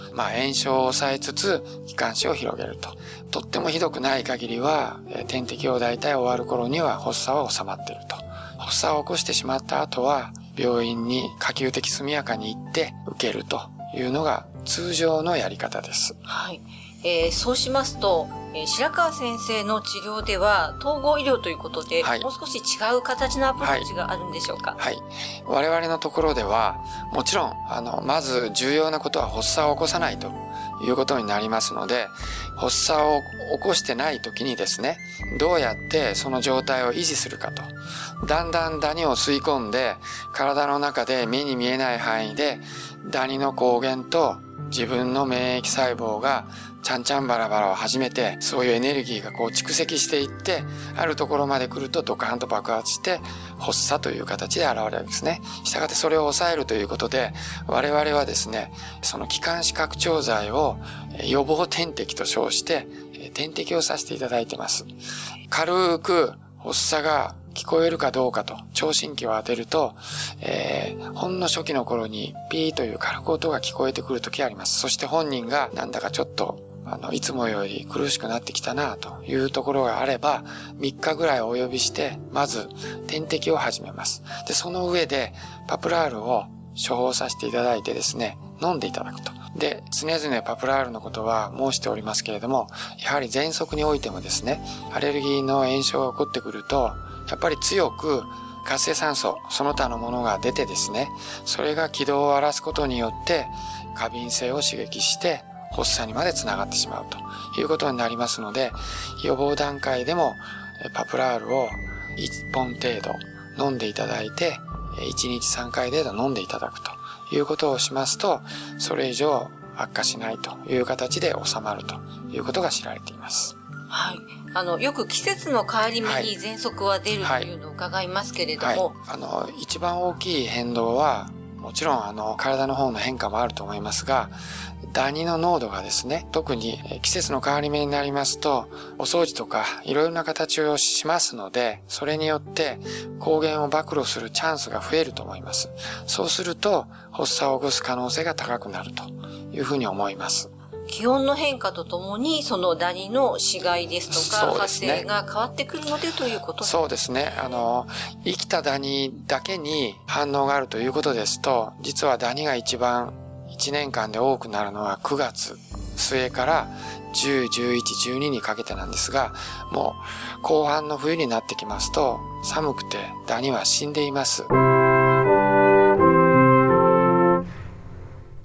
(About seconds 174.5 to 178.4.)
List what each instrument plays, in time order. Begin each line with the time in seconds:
174.50 tuba C3, trombone E4, horn G4, trumpet C5
175.24 tuba G3, trombone D4, trumpet B4
175.98 tuba E3, trombone C4, trumpet C5
176.33 tuba C3
176.68 tuba F3, trumpet A4
177.05 horn F4